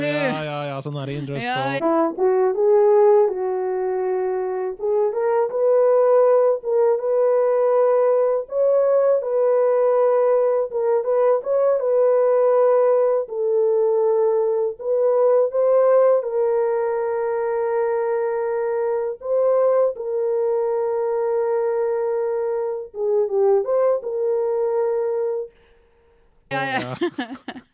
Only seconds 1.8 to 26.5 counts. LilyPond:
\new Staff \with { instrumentName = "horn" } { \time 4/4 \tempo 4 = 81 e'8 fis'8 gis'4 fis'2 | gis'8 ais'8 b'4. ais'8 b'4~ | b'4 cis''4 b'2 | ais'8 b'8 cis''8 b'2 a'8~ |
a'4. b'4 c''4 ais'8~ | ais'2.~ ais'8 c''8~ | c''8 ais'2.~ ais'8~ | ais'8 gis'8 g'8 c''8 ais'2 | }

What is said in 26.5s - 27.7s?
ja, ja.